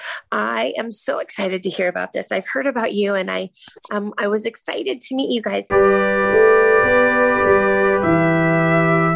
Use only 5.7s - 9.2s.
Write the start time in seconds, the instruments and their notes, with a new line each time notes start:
5.70 tuba G3, trombone G4, horn B4, trumpet D5
6.31 tuba A3
6.83 tuba B3
7.44 tuba G3
8.02 tuba E3, trumpet E5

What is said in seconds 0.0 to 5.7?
I am so excited to hear about this. I've heard about you, and I um, I was excited to meet you guys.